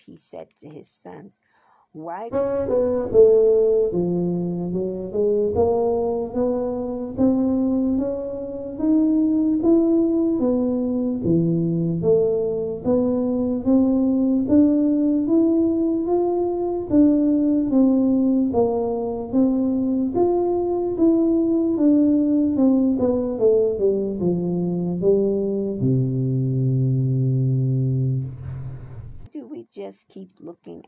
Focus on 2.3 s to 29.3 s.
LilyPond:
\new Staff \with { instrumentName = "tuba" } { \time 4/4 \tempo 4 = 74 cis'8 b8 a4 f4 fis8 gis8 | ais4 b4 c'4 cis'4 | dis'4 e'4 b4 e4 | a4 b4 c'4 d'4 |
e'4 f'4 d'4 c'4 | ais4 c'4 f'4 e'4 | d'4 c'8 b8 a8 g8 f4 | g4 c2. | }